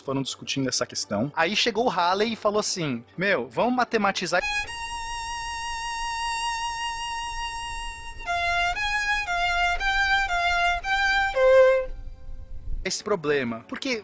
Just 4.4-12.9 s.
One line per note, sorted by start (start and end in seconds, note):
4.40 4.66 G#5
4.66 8.25 A#5
8.25 8.75 F5
8.75 9.26 G#5
9.26 9.77 F5
9.79 10.28 G5
10.28 10.79 F5
10.83 11.34 G5
11.34 11.85 C5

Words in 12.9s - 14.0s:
esse problema. Porque